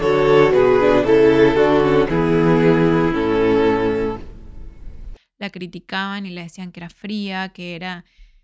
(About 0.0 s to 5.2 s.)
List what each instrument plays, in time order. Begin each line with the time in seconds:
0.00 cello D3, viola F#4, violin A4 C#5
0.51 cello B2, violin G#4 B4
0.80 viola D4
1.03 cello C#3, viola E4, violin A4
1.55 cello D3, viola D4, violin F#4
1.83 viola C#4
2.09 cello E3, viola B3, violin E4 G#4
3.12 cello A2, viola C#4, violin A4